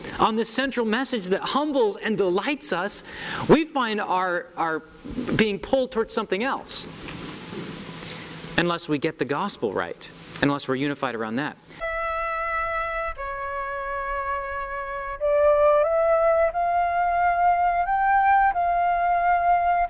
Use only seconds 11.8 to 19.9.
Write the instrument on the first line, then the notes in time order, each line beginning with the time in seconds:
flute
11.80 E5
13.16 C#5
15.19 D5
15.83 E5
16.52 F5
17.85 G5
18.53 F5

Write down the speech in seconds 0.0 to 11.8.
on the central message that humbles and delights us, we find our, our being pulled towards something else. Unless we get the gospel right unless we're unified around that.